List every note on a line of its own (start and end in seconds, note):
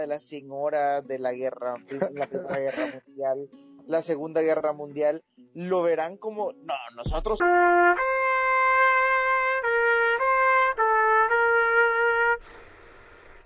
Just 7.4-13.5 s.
7.40 7.96 F4
7.97 9.63 C5
9.63 10.18 A#4
10.19 10.74 C5
10.77 11.29 A4
11.29 12.41 A#4